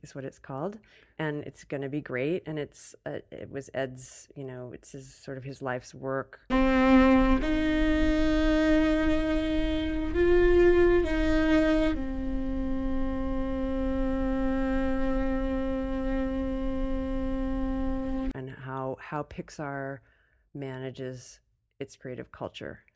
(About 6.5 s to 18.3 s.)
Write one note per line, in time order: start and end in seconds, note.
6.50 7.40 C4
7.41 10.14 D#4
10.14 11.04 F4
11.04 11.94 D#4
11.94 18.30 C4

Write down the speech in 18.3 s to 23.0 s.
and how how Pixar manages its creative culture.